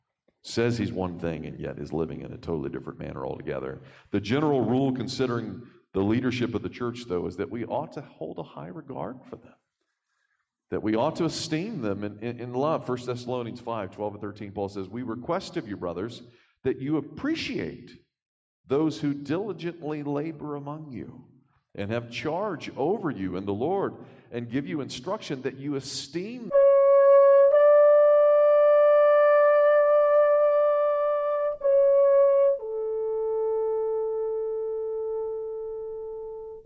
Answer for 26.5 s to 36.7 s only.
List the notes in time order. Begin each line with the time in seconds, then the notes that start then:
26.50 C#5
27.51 D5
31.60 C#5
32.59 A4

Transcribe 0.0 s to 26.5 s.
Says he's one thing and yet is living in a totally different manner altogether. The general rule, considering the leadership of the church, though, is that we ought to hold a high regard for them. That we ought to esteem them in, in, in love. 1 Thessalonians 5 12 and 13, Paul says, We request of you, brothers, that you appreciate those who diligently labor among you and have charge over you in the Lord and give you instruction that you esteem